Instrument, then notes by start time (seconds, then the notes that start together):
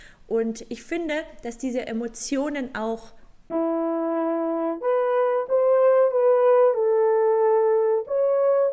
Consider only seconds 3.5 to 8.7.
horn
3.50 E4
4.80 B4
5.48 C5
6.11 B4
6.74 A4
8.07 C#5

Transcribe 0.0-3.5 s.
Und ich finde, dass diese Emotionen auch